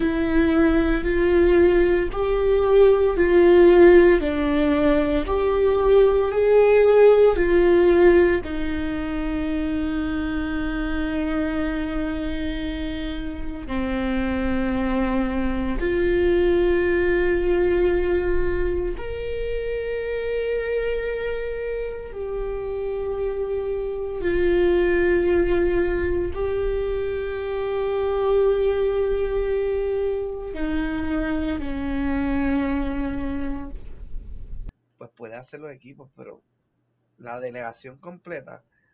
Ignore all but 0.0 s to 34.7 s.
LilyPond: \new Staff \with { instrumentName = "viola" } { \time 4/4 \tempo 4 = 57 e'4 f'4 g'4 f'4 | d'4 g'4 gis'4 f'4 | dis'1~ | dis'4 c'2 f'4~ |
f'2 ais'2~ | ais'4 g'2 f'4~ | f'4 g'2.~ | g'4 dis'4 cis'2 | }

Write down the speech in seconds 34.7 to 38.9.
pues puede hacer los equipos, pero la delegación completa